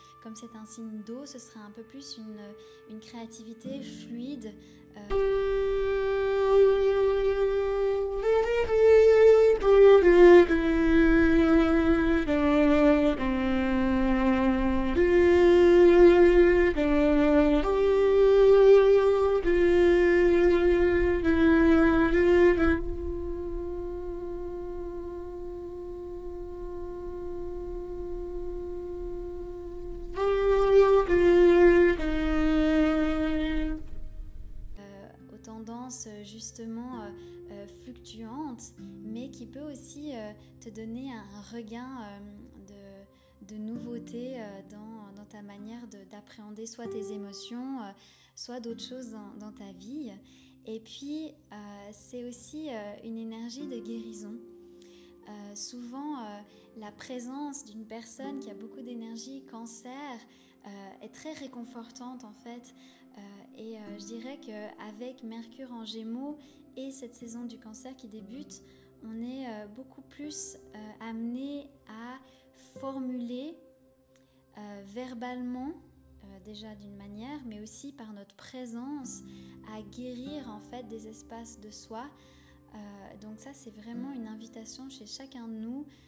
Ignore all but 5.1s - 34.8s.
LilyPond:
\new Staff \with { instrumentName = "viola" } { \time 4/4 \tempo 4 = 67 g'2.~ g'8 a'16 ais'16 | a'4 g'8 f'8 e'2 | d'4 c'2 f'4~ | f'4 d'4 g'2 |
f'2 e'4 f'8 e'16 f'16~ | f'1~ | f'1 | g'4 f'4 dis'2 | }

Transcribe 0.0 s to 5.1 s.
comme c'est un signe d'eau, ce sera un peu plus une, créativité fluide,